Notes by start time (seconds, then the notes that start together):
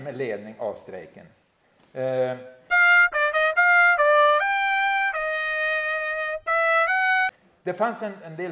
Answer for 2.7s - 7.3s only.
2.70 F5
3.12 D5
3.32 D#5
3.55 F5
3.97 D5
4.39 G5
5.13 D#5
6.46 E5
6.87 F#5